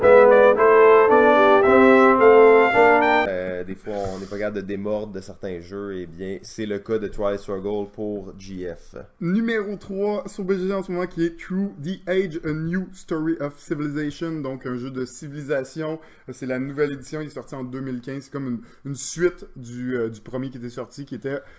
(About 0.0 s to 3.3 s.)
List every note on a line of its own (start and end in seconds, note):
0.00 0.55 G#3
0.00 0.55 B3
0.00 0.55 B4
0.00 0.29 E5
0.29 0.57 D5
0.55 1.10 A3
0.55 1.07 E4
0.55 1.35 A4
0.55 1.09 C5
1.07 1.64 B3
1.07 1.62 D4
1.07 1.62 D5
1.35 2.17 G4
1.62 2.19 C4
1.62 2.72 C4
1.62 2.16 E5
2.18 2.73 A3
2.18 2.73 A4
2.18 3.01 F5
2.72 3.25 A#3
2.72 3.25 D4
2.72 3.25 A#4
3.01 3.25 G5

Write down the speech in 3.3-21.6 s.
Euh, des fois, on n'est pas capable de démordre de certains jeux. Et bien, c'est le cas de Try Struggle pour GF. Numéro 3 sur BGG en ce moment qui est True the Age, A New Story of Civilization, donc un jeu de civilisation. C'est la nouvelle édition, il est sorti en 2015. C'est comme une, suite du, euh, du premier qui était sorti, qui était